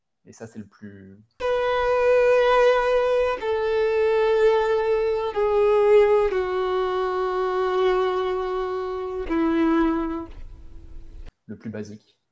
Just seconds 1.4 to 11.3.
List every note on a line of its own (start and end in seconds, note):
1.40 3.37 B4
3.40 5.33 A4
5.33 6.31 G#4
6.31 9.26 F#4
9.28 10.26 E4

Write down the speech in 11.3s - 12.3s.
le plus basique.